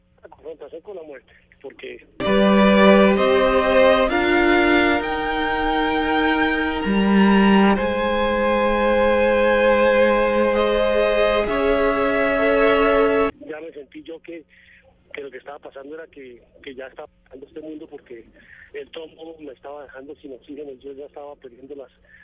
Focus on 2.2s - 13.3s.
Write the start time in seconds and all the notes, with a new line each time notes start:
2.20 G3 G4 B4 D5
3.16 C4 C5 D#5
4.09 D4 F4 A#4 F5
4.99 D#4 G5
6.81 G3 A#5
7.74 G#3 C5 G#5
10.53 G#4 D#5
11.47 C#4 C#5 E5
12.38 A4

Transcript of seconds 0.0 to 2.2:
la confrontación con la muerte, porque